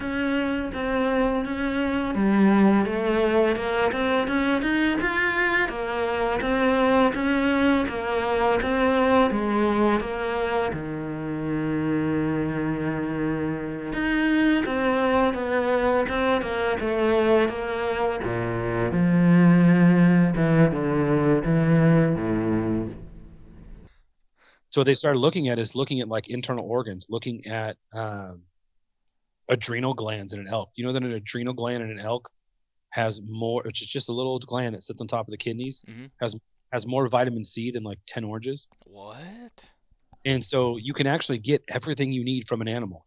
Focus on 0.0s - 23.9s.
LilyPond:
\new Staff \with { instrumentName = "cello" } { \time 4/4 \tempo 4 = 84 cis'4 c'4 cis'4 g4 | a4 ais8 c'8 cis'8 dis'8 f'4 | ais4 c'4 cis'4 ais4 | c'4 gis4 ais4 dis4~ |
dis2.~ dis8 dis'8~ | dis'8 c'4 b4 c'8 ais8 a8~ | a8 ais4 ais,4 f4.~ | f8 e8 d4 e4 a,4 | }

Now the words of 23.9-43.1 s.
So what they started looking at is looking at like internal organs, looking at um, adrenal glands in an elk. You know that an adrenal gland in an elk has more, which is just a little gland that sits on top of the kidneys, mm-hmm. has has more vitamin C than like ten oranges. What? And so you can actually get everything you need from an animal.